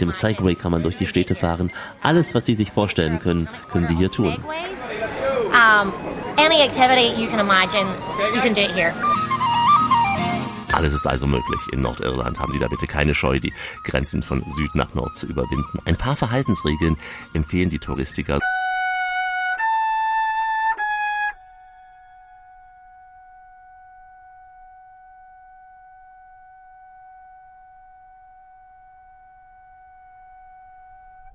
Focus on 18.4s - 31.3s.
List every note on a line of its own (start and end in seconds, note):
18.40 19.58 F#5
19.58 20.75 A5
20.77 21.32 G#5
21.32 31.32 F#5